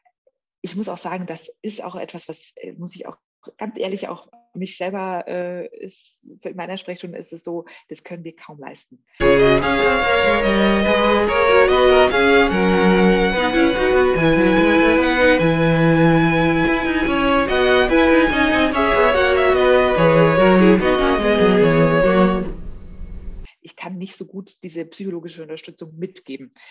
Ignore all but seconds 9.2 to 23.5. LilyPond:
<<
  \new Staff \with { instrumentName = "violin" } { \time 4/4 \tempo 4 = 145 cis''8 dis''8 f''2 dis''4~ | dis''4 cis''4 dis''4 f''4 | fis''1 | gis''2 fis''4 gis''4~ |
gis''1 | fis''4 gis''2 e''4 | fis''8 e''8 dis''4 cis''2 | dis''2 cis''2 | }
  \new Staff \with { instrumentName = "violin" } { \time 4/4 gis'4 cis''2. | b'4 ais'4 b'8 ais'8 gis'4 | ais'2 b'2~ | b'1~ |
b'2. cis''4 | dis''4 b'4 dis''4 cis''4~ | cis''4 b'2 ais'8 gis'8 | fis'4 gis'2 fis'4 | }
  \new Staff \with { instrumentName = "viola" } { \time 4/4 f'8 fis'8 gis'4 ais'2 | gis'4. fis'4. cis'4~ | cis'2 dis'8 e'8 fis'4 | e'2~ e'8 dis'8 e'4~ |
e'1 | fis'4 e'4 dis'4 gis'4 | fis'2 gis'4 fis'8 e'8 | dis'8 cis'8 b2 ais4 | }
  \new Staff \with { instrumentName = "cello" } { \time 4/4 cis4 cis'8 c'8 ais8 gis8 g4 | gis4 ais4 b4 cis'4 | fis2 b8 cis'8 dis'8 b8 | e8 fis8 gis8 a8 b4 e4~ |
e2 e'8 dis'8 cis'4 | b4 e'8 dis'8 cis'8 c'8 cis'8 b8 | ais4 b4 e4 fis4 | b8 ais8 gis8 fis8 e4 fis4 | }
>>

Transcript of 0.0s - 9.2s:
Ich muss auch sagen, das ist auch etwas, was, äh, muss ich auch ganz ehrlich auch mich selber äh, ist in meiner Sprechstunde ist es so, das können wir kaum leisten.